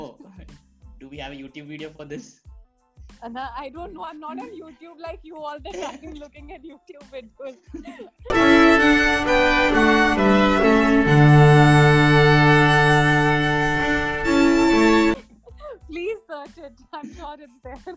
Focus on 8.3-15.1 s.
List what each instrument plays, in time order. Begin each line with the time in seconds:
8.30 viola E4, oboe A4, violin E5
8.37 double bass C#4
8.78 double bass D4, viola D4, violin F#5
9.25 double bass B3, oboe B4, violin G5
9.72 double bass A3, oboe F#4, violin F#5
10.14 double bass G3, oboe B4, violin E5
10.60 double bass A3, viola C#4, oboe A4
11.05 double bass D3, viola D4, violin F#5
13.80 double bass D4
14.23 double bass C#4, viola E4, violin A5
14.68 double bass A3, oboe C#5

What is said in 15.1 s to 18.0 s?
Please search it. I'm sure it's there.